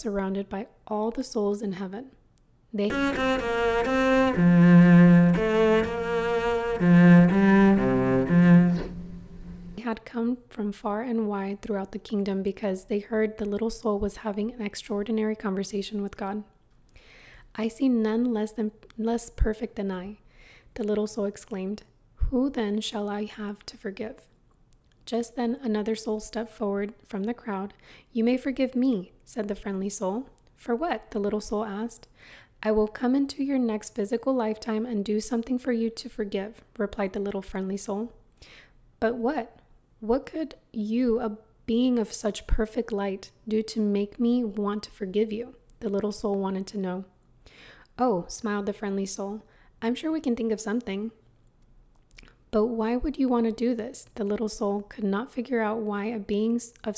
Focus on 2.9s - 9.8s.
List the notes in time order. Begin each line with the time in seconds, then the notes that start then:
2.90 C#4
3.16 C4
3.39 A#3
3.85 C4
4.36 F3
5.35 A3
5.84 A#3
6.80 F3
7.31 G3
7.77 C3
8.29 F3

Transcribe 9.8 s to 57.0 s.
had come from far and wide throughout the kingdom because they heard the little soul was having an extraordinary conversation with God. I see none less than less perfect than I, the little soul exclaimed. Who then shall I have to forgive? Just then another soul stepped forward from the crowd. You may forgive me, said the friendly soul. For what? the little soul asked. I will come into your next physical lifetime and do something for you to forgive, replied the little friendly soul. But what? What could you, a being of such perfect light, do to make me want to forgive you? The little soul wanted to know. Oh, smiled the friendly soul. I'm sure we can think of something. But why would you want to do this? The little soul could not figure out why a being of